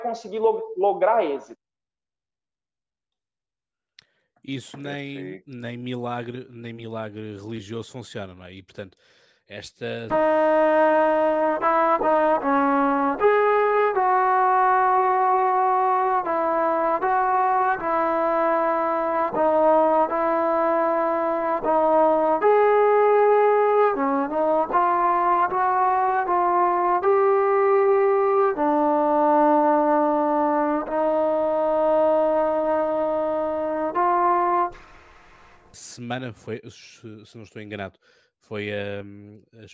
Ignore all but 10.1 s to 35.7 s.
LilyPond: \new Staff \with { instrumentName = "trombone" } { \time 4/4 \tempo 4 = 78 dis'2 e'8 dis'8 cis'4 | gis'4 fis'2. | e'4 fis'4 e'2 | dis'4 e'2 dis'4 |
gis'2 cis'8 dis'8 f'4 | fis'4 f'4 g'2 | d'2. dis'4~ | dis'2. f'4 | }